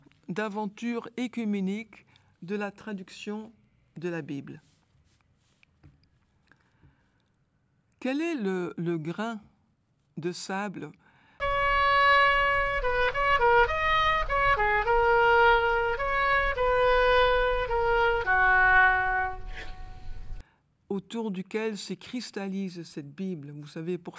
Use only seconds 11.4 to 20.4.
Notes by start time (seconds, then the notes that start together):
11.40 C#5
12.82 B4
13.14 C#5
13.39 A#4
13.67 D#5
14.28 C#5
14.57 G#4
14.85 A#4
15.97 C#5
16.56 B4
17.68 A#4
18.25 F#4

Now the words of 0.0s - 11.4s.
d'aventure écuménique de la traduction de la Bible. Quel est le grain de sable